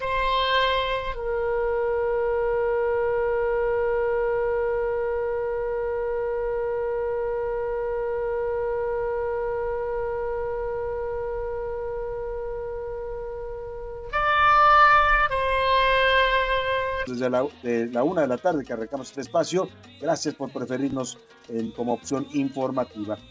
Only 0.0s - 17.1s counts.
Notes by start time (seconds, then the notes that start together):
0.00 C5
1.15 A#4
14.12 D5
15.29 C5